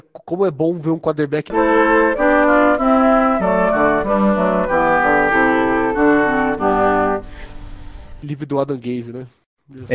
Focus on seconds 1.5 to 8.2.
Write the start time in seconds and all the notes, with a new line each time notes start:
1.50 A3 E4 A4 C5
2.15 B3 D4 G4 D5
2.46 F4
2.77 C4 E4 E5
3.39 F#3 A3 A4 D5
3.71 D3 F#4
4.03 G3 D4 B4
4.35 F#3 A3
4.67 E3 B3 G4
5.02 D3
5.29 C3 E4 A4
5.93 D3 D4 F#4
6.24 C4
6.56 G2 B3 D4 G4